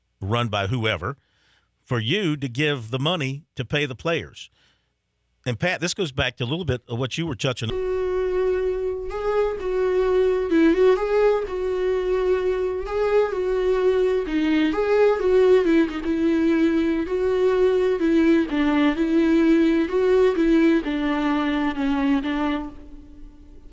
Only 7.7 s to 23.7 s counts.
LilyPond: \new Staff \with { instrumentName = "viola" } { \time 4/4 \tempo 4 = 128 fis'2. gis'4 | fis'2 e'8 fis'8 gis'4 | fis'2. gis'4 | fis'2 dis'4 gis'4 |
fis'4 e'8 dis'16 e'2~ e'16 | fis'2 e'4 d'4 | e'2 fis'4 e'4 | d'2 cis'4 d'4 | }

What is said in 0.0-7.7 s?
run by whoever for you to give the money to pay the players. And Pat, this goes back to a little bit of what you were touching